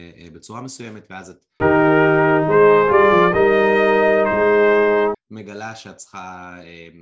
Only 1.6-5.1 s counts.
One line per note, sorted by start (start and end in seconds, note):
1.60 2.45 D#3
1.60 2.87 D#4
1.60 2.46 G4
1.60 2.44 A#4
2.47 2.90 G#3
2.47 3.32 G#4
2.47 2.92 C5
2.87 3.11 G3
2.87 3.31 F4
2.87 3.33 D5
3.11 3.32 F3
3.32 4.30 G3
3.32 5.15 D#4
3.32 4.29 A#4
3.32 4.25 D#5
4.25 5.11 C5
4.31 5.15 G#3
4.31 5.15 G#4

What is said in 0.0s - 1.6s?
בצורה מסוימת, ואז את